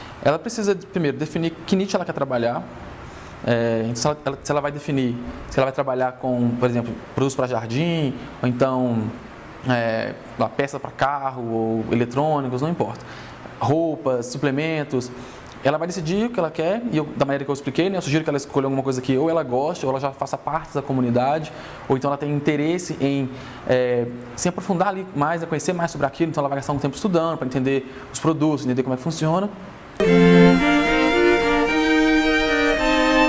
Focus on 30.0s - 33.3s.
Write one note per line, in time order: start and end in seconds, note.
30.00 30.57 F3
30.00 30.55 A4
30.07 30.59 C4
30.07 31.66 F5
30.57 30.85 A#3
30.57 30.84 D4
30.57 32.22 A#4
30.84 31.11 D#4
30.91 31.12 C4
31.12 31.40 D4
31.12 31.39 F4
31.40 31.67 A#3
31.40 31.68 D4
31.66 32.22 D#4
31.66 32.49 D#4
31.66 32.75 G5
32.22 32.77 A#4
32.22 33.29 D#5
32.49 32.76 D4
32.77 33.29 C4
32.77 33.29 D#4
32.77 33.29 A5